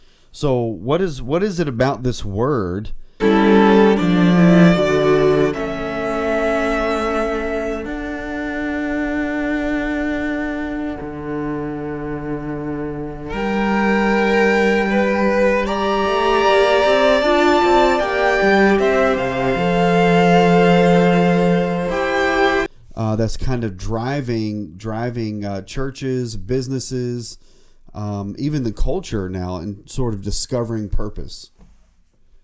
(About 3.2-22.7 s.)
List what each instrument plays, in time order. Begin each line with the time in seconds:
3.20 cello G3, viola C#4, violin E4 A4
3.95 cello F3, viola D4, violin A4 D5
4.36 viola E4
4.74 cello D3, viola F#4
5.52 cello A3, viola C#4, violin E5
7.85 cello D4, viola D4, violin F#5
11.01 cello D3
13.30 cello G3, violin A#4 G5
14.90 violin B4
15.66 viola G4, violin D5 A#5
16.06 cello A3
16.45 cello A#3
16.84 cello C4
17.21 cello D4, viola F4, violin A5
17.64 cello C4
17.99 cello A#3, viola G4, violin G5
18.41 cello G3
18.79 cello C4, violin C5 E5
19.16 cello C3, violin F5
19.56 cello F3, viola A4
21.88 cello E4, viola G4, violin G5